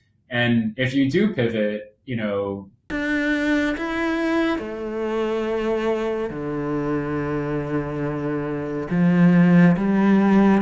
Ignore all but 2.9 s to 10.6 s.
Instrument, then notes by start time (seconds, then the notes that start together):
cello
2.90 D4
3.77 E4
4.58 A3
6.30 D3
8.90 F3
9.76 G3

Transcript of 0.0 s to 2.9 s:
And if you do pivot you know